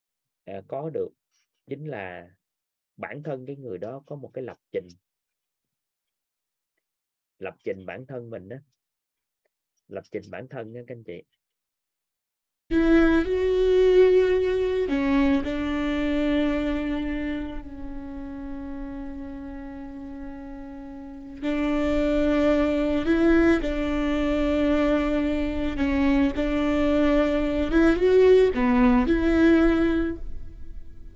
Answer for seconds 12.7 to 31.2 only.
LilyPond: \new Staff \with { instrumentName = "viola" } { \time 4/4 \tempo 4 = 110 e'4 fis'2. | cis'4 d'2.~ | d'4 cis'2.~ | cis'1 |
d'2. e'4 | d'1 | cis'4 d'2~ d'8 e'8 | fis'4 b4 e'2 | }